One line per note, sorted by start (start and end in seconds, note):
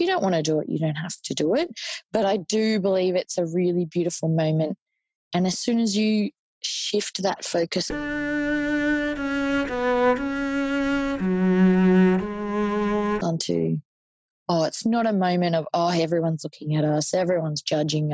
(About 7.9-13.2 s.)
7.90 9.16 D4
9.16 9.67 C#4
9.68 10.17 B3
10.17 11.18 C#4
11.19 12.19 F#3
12.19 13.21 G#3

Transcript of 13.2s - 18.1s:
onto, oh, it's not a moment of, oh, everyone's looking at us, everyone's judging